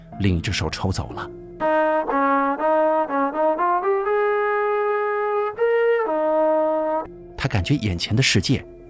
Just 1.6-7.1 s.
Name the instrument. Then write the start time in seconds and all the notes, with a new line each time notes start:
trombone
1.60 D#4
2.10 C#4
2.58 D#4
3.08 C#4
3.33 D#4
3.57 F4
3.82 G4
4.05 G#4
5.57 A#4
6.06 D#4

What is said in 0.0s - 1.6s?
另一只手抽走了，